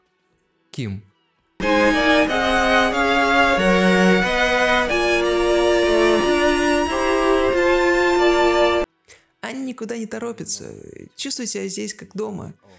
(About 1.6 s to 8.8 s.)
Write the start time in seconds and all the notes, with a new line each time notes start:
1.60 G#3 D#4 C5 G#5
1.93 A#3 D5
2.27 C4 G#4 D#5 F#5
2.91 C#4 C#5 F5
3.57 F#3 A#4 F#5
4.23 B3 B4 D#5
4.87 A#3 F4 D5 G#5
5.24 A#5
5.87 A3
6.25 D4
6.86 E4 G4 C5
7.53 F4 A5
8.15 A#3 D5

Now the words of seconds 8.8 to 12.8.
Они никуда не торопятся. Чувствую себя здесь как дома.